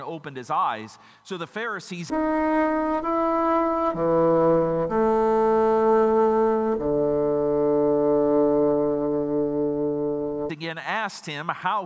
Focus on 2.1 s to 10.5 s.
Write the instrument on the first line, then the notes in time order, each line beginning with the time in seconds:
bassoon
2.10 D#4
3.02 E4
3.94 E3
4.88 A3
6.79 D3